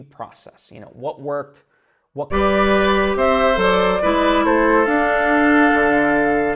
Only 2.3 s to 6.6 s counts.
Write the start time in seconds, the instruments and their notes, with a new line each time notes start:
2.30 bassoon G3, clarinet G4, oboe B4, flute D5
3.15 bassoon C4, oboe C5, flute E5
3.55 bassoon F#3, clarinet A4, flute D5
4.02 bassoon G#3, clarinet E4, oboe B4
4.44 bassoon A3, oboe A4, flute C5
4.85 clarinet D4, bassoon D4, flute F5
5.73 bassoon D3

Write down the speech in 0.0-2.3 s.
process. You know, what worked, what